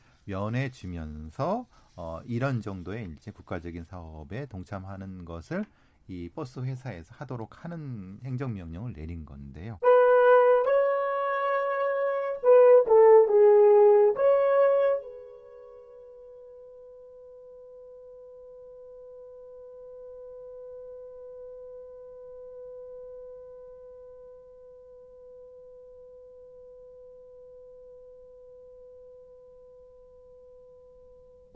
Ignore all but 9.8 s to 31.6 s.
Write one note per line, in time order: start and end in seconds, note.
9.82 10.65 B4
10.65 12.39 C#5
12.42 12.86 B4
12.86 13.27 A4
13.27 14.14 G#4
14.15 15.02 C#5
15.02 31.54 B4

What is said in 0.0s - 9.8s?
면해 주면서 어, 이런 정도의 이제 국가적인 사업에 동참하는 것을 이 버스 회사에서 하도록 하는 행정명령을 내린 건데요.